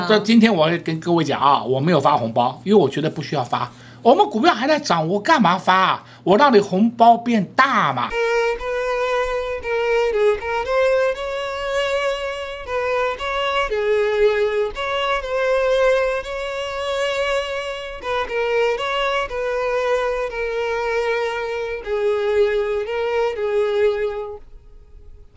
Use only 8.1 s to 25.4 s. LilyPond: \new Staff \with { instrumentName = "violin" } { \time 4/4 \tempo 4 = 118 ais'4 b'2 ais'4 | gis'8 ais'8 c''4 cis''2~ | cis''4 b'4 cis''4 gis'4~ | gis'4 cis''4 c''2 |
cis''2.~ cis''8 b'8 | ais'4 cis''4 b'2 | ais'2. gis'4~ | gis'4 ais'4 gis'2 | }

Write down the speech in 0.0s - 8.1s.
那这今天我要跟各位讲啊，我没有发红包，因为我觉得不需要发。我们股票还在涨，我干嘛发啊？我让你红包变大嘛？